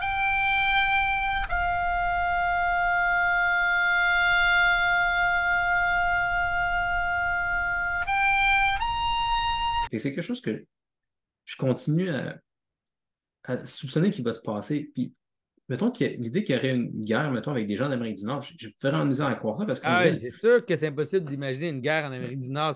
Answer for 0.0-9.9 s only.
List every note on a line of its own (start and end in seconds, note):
0.00 1.46 G5
1.49 8.06 F5
8.06 8.79 G5
8.79 9.87 A#5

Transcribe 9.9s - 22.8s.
C'est quelque chose que je continue à, soupçonner qu'il va se passer. Puis, mettons que l'idée qu'il y aurait une guerre, mettons, avec des gens d'Amérique du Nord, je, fais vraiment misère à croire ça parce que. Ah c'est sûr que c'est impossible d'imaginer une guerre en Amérique du Nord.